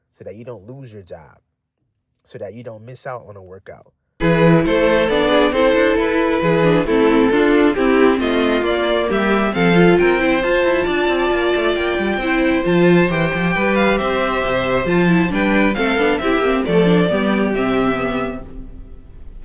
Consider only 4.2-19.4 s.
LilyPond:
<<
  \new Staff \with { instrumentName = "violin" } { \time 4/4 \tempo 4 = 135 b'4 c''4 d''4 c''4 | b'2 a'2 | g'4 dis''4 d''4 e''4 | f''4 g''4 a''2~ |
a''4 g''2 a''4 | g''4. f''8 e''2 | a''4 g''4 f''4 e''4 | d''2 e''2 | }
  \new Staff \with { instrumentName = "violin" } { \time 4/4 gis'4 a'4. gis'8 a'4~ | a'4 gis'4 e'4 f'4 | e'4 f'2 g'4 | a'4 ais'8 c''4. d''4~ |
d''2 c''2~ | c''4 b'4 c''2~ | c''4 b'4 a'4 g'4 | a'4 g'2. | }
  \new Staff \with { instrumentName = "viola" } { \time 4/4 e'2 d'4 e'4~ | e'4. d'8 c'4 d'4 | c'2 ais2 | c'8 f'4 e'8 f'2~ |
f'2 e'4 f'4 | g'1 | f'8 e'8 d'4 c'8 d'8 e'8 c'8 | a8 d'8 b4 c'4 b4 | }
  \new Staff \with { instrumentName = "cello" } { \time 4/4 e4 a4 b4 c'8 d'8 | e'4 e4 a4 d'4 | c'4 a4 ais4 g4 | f4 c'4 f'8 e'8 d'8 c'8 |
ais8 a8 ais8 g8 c'4 f4 | e8 f8 g4 c'4 c4 | f4 g4 a8 b8 c'8 ais8 | f4 g4 c2 | }
>>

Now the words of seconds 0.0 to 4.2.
so that you don't lose your job, so that you don't miss out on a workout,